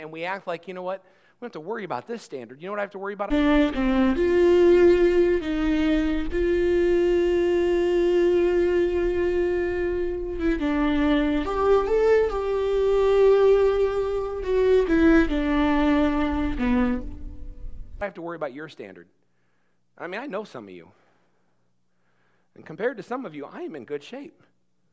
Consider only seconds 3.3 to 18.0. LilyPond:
\new Staff \with { instrumentName = "viola" } { \time 4/4 \tempo 4 = 140 d'4 c'4 f'2~ | f'4 dis'2 f'4~ | f'1~ | f'1~ |
f'8 e'8 d'2 g'4 | a'4 g'2.~ | g'2 fis'4 e'4 | d'2. b4 | }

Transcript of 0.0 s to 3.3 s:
And we act like, you know what? Don't have to worry about this standard. You know what I have to worry about?